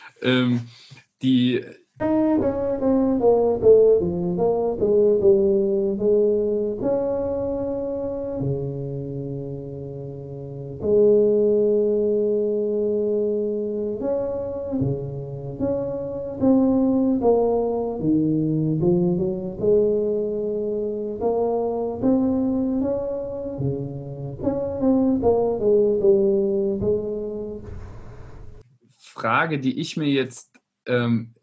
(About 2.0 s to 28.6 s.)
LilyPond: \new Staff \with { instrumentName = "tuba" } { \time 4/4 \tempo 4 = 75 dis'8 cis'8 c'8 ais8 a8 f8 ais8 gis8 | g4 gis4 cis'2 | cis2. gis4~ | gis2. cis'4 |
cis4 cis'4 c'4 ais4 | dis4 f8 fis8 gis2 | ais4 c'4 cis'4 cis4 | cis'8 c'8 ais8 gis8 g4 gis4 | }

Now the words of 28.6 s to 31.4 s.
Frage, die ich mir jetzt ähm,